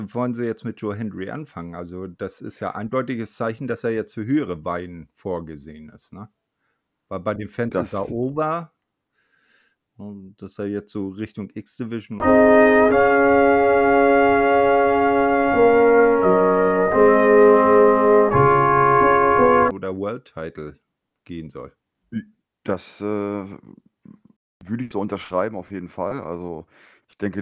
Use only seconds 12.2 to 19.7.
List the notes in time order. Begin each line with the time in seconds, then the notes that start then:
12.20 C4 D#4 G#4 D#5
12.89 C#4 F5
15.53 A#3 A#4
16.21 F#3 D#5
16.92 G#3 C4 G#4
18.30 C#3 F4 C#5
19.00 C#4
19.38 B3